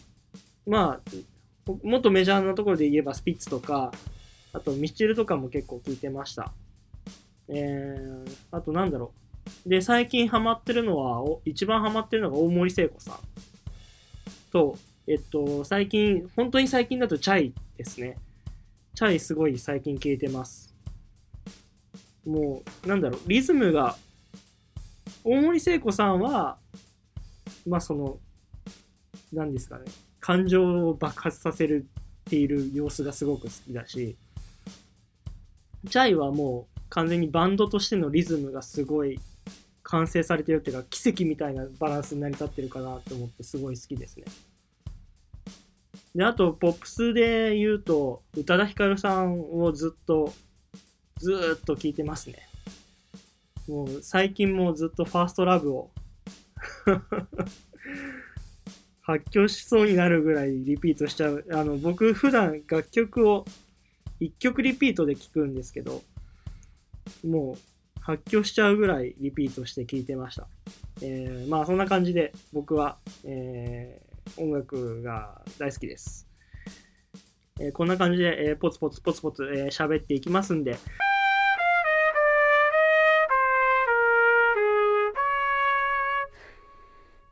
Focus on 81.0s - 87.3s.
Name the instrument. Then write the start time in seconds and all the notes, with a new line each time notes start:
trumpet
81.00 G5
81.57 F5
81.83 D#5
82.14 D5
82.70 D#5
83.29 C5
83.86 A#4
84.55 G#4
85.15 C#5